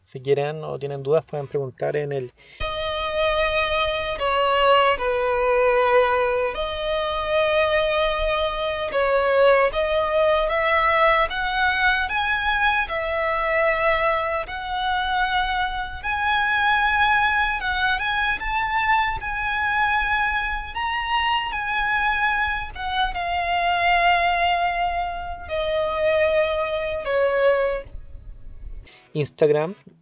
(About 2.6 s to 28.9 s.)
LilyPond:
\new Staff \with { instrumentName = "violin" } { \time 4/4 \tempo 4 = 76 dis''2 cis''4 b'4~ | b'4 dis''2. | cis''4 dis''4 e''4 fis''4 | gis''4 e''2 fis''4~ |
fis''4 gis''2 fis''8 gis''8 | a''4 gis''2 ais''4 | gis''4. fis''8 f''2~ | f''4 dis''2 cis''4 | }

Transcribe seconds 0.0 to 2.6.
Si quieren o tienen dudas pueden preguntar en el